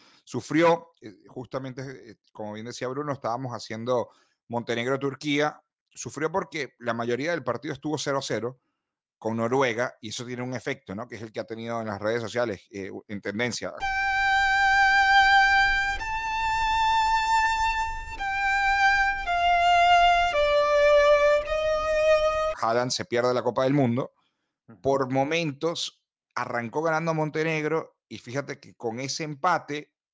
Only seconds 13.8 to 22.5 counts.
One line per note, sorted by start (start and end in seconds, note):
13.80 15.98 G5
15.99 18.17 A5
18.17 19.25 G5
19.25 20.33 F5
20.33 21.42 D5
21.46 22.54 D#5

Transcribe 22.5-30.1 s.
Haaland se pierde la Copa del Mundo, por momentos arrancó ganando Montenegro y fíjate que con ese empate